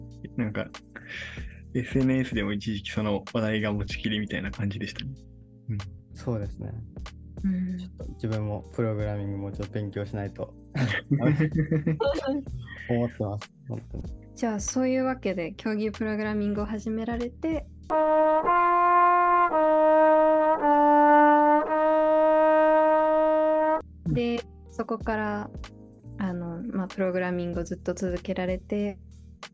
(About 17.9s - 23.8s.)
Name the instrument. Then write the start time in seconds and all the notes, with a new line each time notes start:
trombone
17.90 D#4
18.45 F4
19.51 D#4
20.58 D4
21.66 D#4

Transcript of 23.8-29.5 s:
でそこからあの、まあ、プログラミングをずっと続けられて